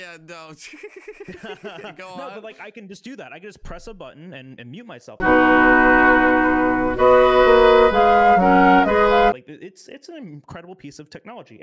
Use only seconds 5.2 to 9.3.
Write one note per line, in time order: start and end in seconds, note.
5.20 6.97 B2
5.20 6.95 D#4
5.20 6.97 F#4
5.20 6.97 B4
6.95 7.44 B3
6.95 7.89 F#4
6.95 8.39 B4
6.95 7.91 D#5
7.45 7.90 A#3
7.90 8.35 G#3
7.90 8.38 G#4
7.90 8.39 F5
8.35 8.82 F#3
8.35 8.86 C#4
8.35 8.86 A#4
8.35 8.84 F#5
8.84 9.32 G#3
8.84 9.32 G#4
8.84 9.32 B4
8.84 9.07 D#5
9.09 9.32 F5